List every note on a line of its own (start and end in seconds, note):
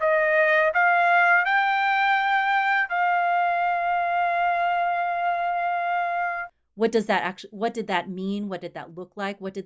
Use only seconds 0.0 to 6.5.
0.00 0.72 D#5
0.74 1.45 F5
1.45 2.89 G5
2.89 6.50 F5